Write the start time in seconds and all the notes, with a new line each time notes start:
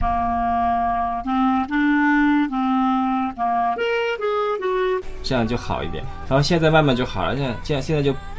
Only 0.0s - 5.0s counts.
0.01 A#3
1.24 C4
1.68 D4
2.49 C4
3.36 A#3
3.77 A#4
4.19 G#4
4.58 F#4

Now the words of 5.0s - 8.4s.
这样就好一点。然后现在慢慢就好了，现在这样现在就